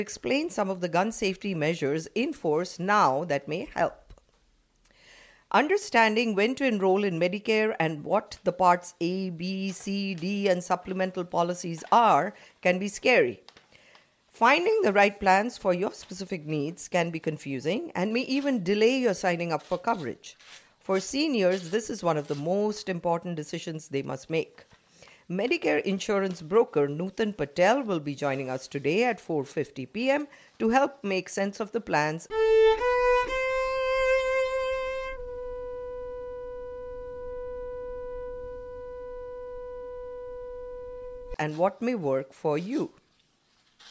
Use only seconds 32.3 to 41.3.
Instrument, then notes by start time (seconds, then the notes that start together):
violin
32.30 A4
32.79 B4
33.27 C5
35.16 B4